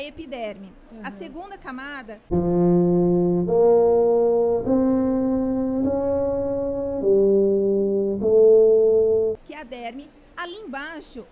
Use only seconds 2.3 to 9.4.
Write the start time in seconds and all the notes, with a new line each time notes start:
2.30 F3
3.47 A#3
4.65 C4
5.83 C#4
7.01 G3
8.21 A3